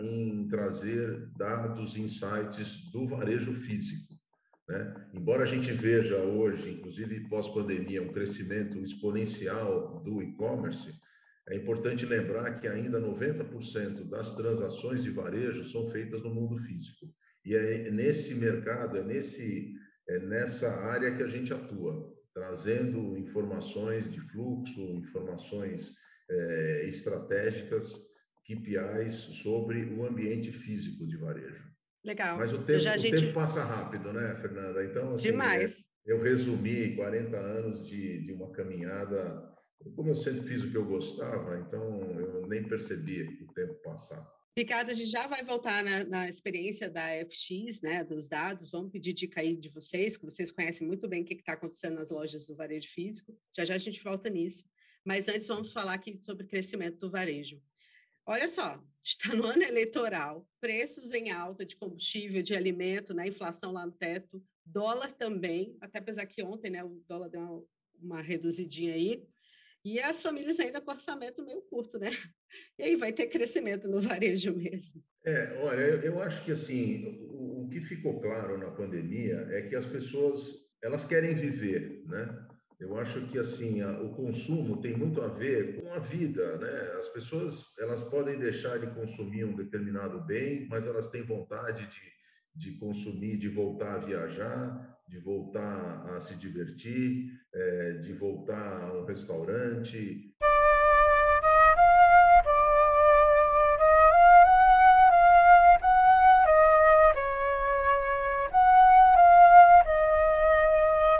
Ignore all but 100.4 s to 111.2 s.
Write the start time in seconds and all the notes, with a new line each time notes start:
100.41 D5
101.41 D#5
101.75 F5
102.44 D5
103.78 D#5
104.11 F5
104.44 F#5
105.10 F5
105.81 F#5
106.45 D#5
107.14 C#5
108.51 F#5
109.15 F5
109.84 D#5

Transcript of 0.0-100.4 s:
em trazer dados, insights do varejo físico. Né? Embora a gente veja hoje, inclusive pós-pandemia, um crescimento exponencial do e-commerce, é importante lembrar que ainda 90% das transações de varejo são feitas no mundo físico. E é nesse mercado, é, nesse, é nessa área que a gente atua, trazendo informações de fluxo, informações é, estratégicas, KPIs sobre o ambiente físico de varejo. Legal. Mas o tempo, o gente... tempo passa rápido, né, Fernanda? Então, assim, Demais. É, eu resumi 40 anos de, de uma caminhada. Como eu sempre fiz o que eu gostava, então eu nem percebi o tempo passar. Ricardo, a gente já vai voltar na, na, experiência da FX, né, dos dados. Vamos pedir dica aí de vocês, que vocês conhecem muito bem o que está acontecendo nas lojas do varejo físico. Já já a gente volta nisso. Mas antes vamos falar aqui sobre crescimento do varejo. Olha só, está no ano eleitoral, preços em alta de combustível, de alimento, né, inflação lá no teto, dólar também, até apesar que ontem né, o dólar deu uma, uma reduzidinha aí, e as famílias ainda com orçamento meio curto, né? E aí vai ter crescimento no varejo mesmo. É, olha, eu, eu acho que assim, o, o que ficou claro na pandemia é que as pessoas elas querem viver, né? Eu acho que assim o consumo tem muito a ver com a vida, né? As pessoas elas podem deixar de consumir um determinado bem, mas elas têm vontade de, de consumir, de voltar a viajar, de voltar a se divertir, é, de voltar a um restaurante,